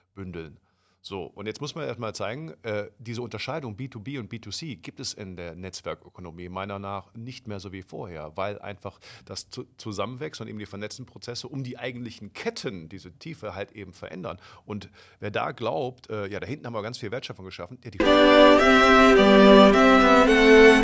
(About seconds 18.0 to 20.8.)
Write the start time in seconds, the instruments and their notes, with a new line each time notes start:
18.00 cello B3, viola D4, violin G4 D5
18.59 cello C4, viola C4, violin E5
19.15 cello G3, viola B3, violin D5
19.72 viola C4, cello C4, violin E5
20.01 cello B3
20.26 cello A3, violin A4 F#5